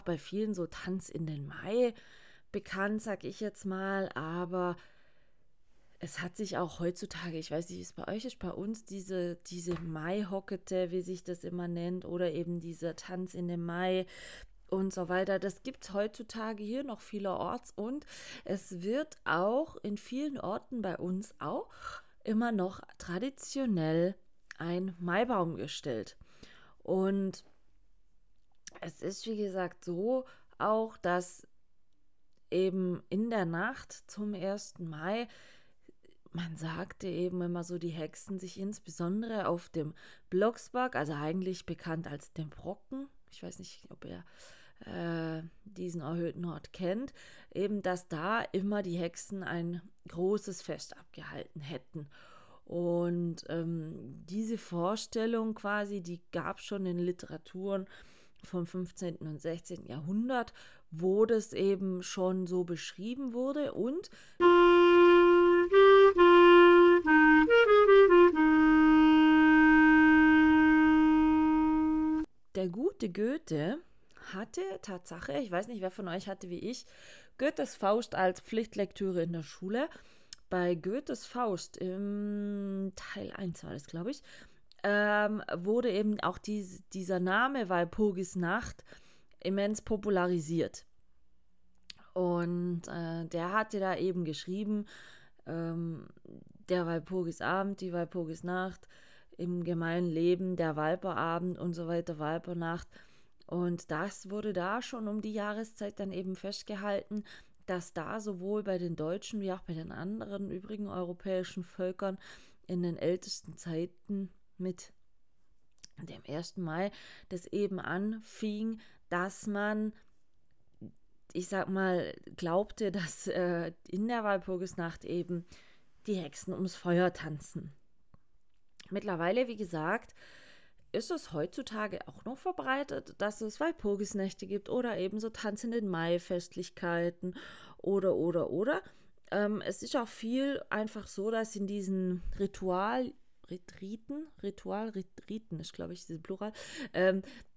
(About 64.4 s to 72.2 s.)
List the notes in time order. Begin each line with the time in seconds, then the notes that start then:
64.40 F4
65.69 G4
66.15 F4
67.02 D#4
67.46 A#4
67.65 G#4
67.86 G4
68.08 F4
68.32 D#4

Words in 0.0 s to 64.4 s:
bei vielen so Tanz in den Mai bekannt, sag ich jetzt mal, aber es hat sich auch heutzutage, ich weiß nicht, wie es bei euch ist, bei uns diese, diese Mai-Hockete, wie sich das immer nennt, oder eben dieser Tanz in dem Mai und so weiter. Das gibt es heutzutage hier noch vielerorts und es wird auch in vielen Orten bei uns auch immer noch traditionell ein Maibaum gestellt. Und es ist, wie gesagt, so auch, dass eben in der Nacht zum 1. Mai man sagte eben immer so, die Hexen sich insbesondere auf dem Blocksberg, also eigentlich bekannt als dem Brocken, ich weiß nicht, ob ihr äh, diesen erhöhten Ort kennt, eben, dass da immer die Hexen ein großes Fest abgehalten hätten. Und ähm, diese Vorstellung quasi, die gab schon in Literaturen vom 15. und 16. Jahrhundert, wo das eben schon so beschrieben wurde. Und